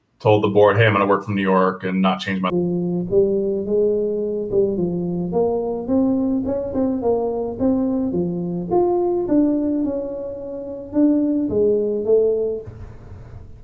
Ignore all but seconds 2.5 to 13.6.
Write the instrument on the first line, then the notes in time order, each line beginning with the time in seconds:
tuba
2.50 F3
3.10 G3
3.65 G#3
4.51 G3
4.77 F3
5.32 A#3
5.87 C4
6.45 C#4
6.74 C4
7.01 A#3
7.59 C4
8.12 F3
8.71 F4
9.28 D4
9.84 C#4
10.92 D4
11.49 G#3
12.05 A3